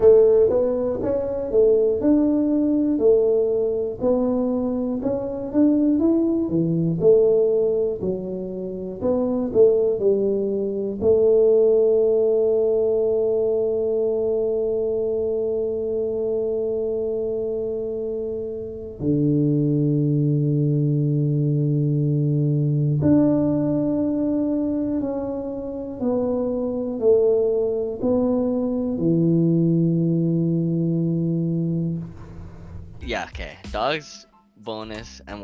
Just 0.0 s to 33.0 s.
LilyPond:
\new Staff \with { instrumentName = "tuba" } { \time 4/4 \tempo 4 = 60 a8 b8 cis'8 a8 d'4 a4 | b4 cis'8 d'8 e'8 e8 a4 | fis4 b8 a8 g4 a4~ | a1~ |
a2. d4~ | d2. d'4~ | d'4 cis'4 b4 a4 | b4 e2. | }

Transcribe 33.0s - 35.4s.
Yeah, okay. Dogs bonus, and